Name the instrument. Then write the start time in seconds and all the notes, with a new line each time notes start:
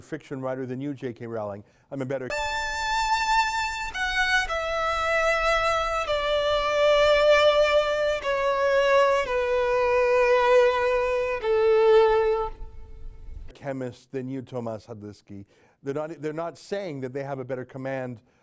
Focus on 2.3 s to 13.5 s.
violin
2.30 A5
3.94 F#5
4.48 E5
6.06 D5
8.22 C#5
9.26 B4
11.41 A4